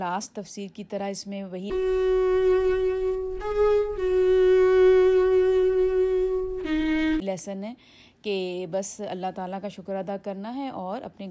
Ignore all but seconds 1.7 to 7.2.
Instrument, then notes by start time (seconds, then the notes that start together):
viola
1.70 F#4
3.40 G#4
3.97 F#4
6.64 D#4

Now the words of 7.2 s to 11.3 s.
لیسن ہے کہ بس اللہ تعالیٰ کا شکر ادا کرنا ہے اور اپنے